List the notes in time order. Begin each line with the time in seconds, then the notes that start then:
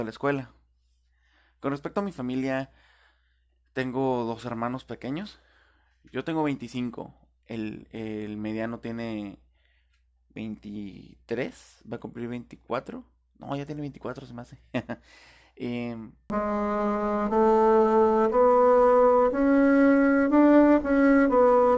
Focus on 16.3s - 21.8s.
16.30 G#3
17.29 A3
18.30 B3
19.31 C#4
20.30 D4
20.83 C#4
21.29 B3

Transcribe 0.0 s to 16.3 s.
la escuela. Con respecto a mi familia, tengo dos hermanos pequeños. Yo tengo 25. El, el mediano tiene 23. Va a cumplir 24. No, ya tiene 24, se me hace. Em,